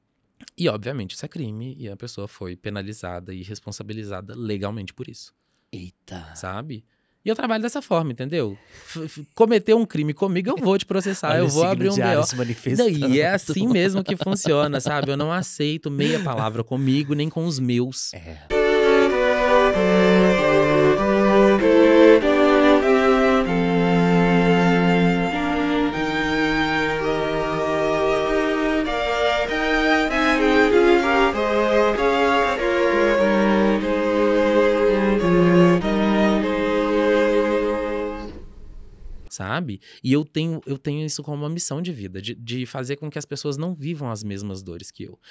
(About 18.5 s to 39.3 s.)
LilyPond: <<
  \new Staff \with { instrumentName = "violin" } { \time 4/4 \tempo 4 = 97 d''1~ | d''4 c''4 d''4 e''4 | f''1 | g''4.~ g''16 dis''2~ dis''16~ |
dis''8. f''4 g''4 gis''8 g''8 f''16~ | f''8. dis''4 f''4 cis''4~ cis''16~ | cis''8. c''2~ c''16 cis''4 | dis''4 c''2. | }
  \new Staff \with { instrumentName = "violin" } { \time 4/4 a'4 b'4 c''2 | b'4 a'4 g'2 | a'2. ais'4~ | ais'1~ |
ais'8. d''4 dis''4 e''8 gis'8.~ | gis'16 ais'8 c''4 cis''4 f'4 ais'16~ | ais'8. gis'2.~ gis'16 | ais'4 gis'2. | }
  \new Staff \with { instrumentName = "viola" } { \time 4/4 fis'4. g'8 a'4 g'8 fis'8 | g'4 e'4 d'4 c'4~ | c'2. d'4 | dis'4.~ dis'16 g'2~ g'16~ |
g'8. ais'2 dis'4 f'16~ | f'16 g'8 gis'2 ais'4 dis'16~ | dis'2. f'4 | dis'1 | }
  \new Staff \with { instrumentName = "cello" } { \time 4/4 d'8 cis'8 b4 fis4 d4 | g4 a4 b4 c'4 | f2. ais4 | dis2.~ dis8. dis'16~ |
dis'8. ais4 dis'4 c'4 cis'16~ | cis'8. gis4 cis'8. c'16 ais8 gis8 g16~ | g8. gis4.~ gis16 g8 f4 | g4 gis2. | }
>>